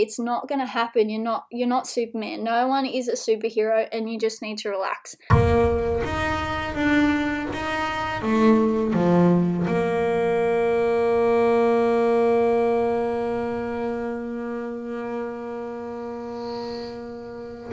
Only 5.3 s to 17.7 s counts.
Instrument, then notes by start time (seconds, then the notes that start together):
double bass
5.30 A#3
6.04 D#4
6.74 D4
7.53 D#4
8.22 A3
8.93 F3
9.67 A#3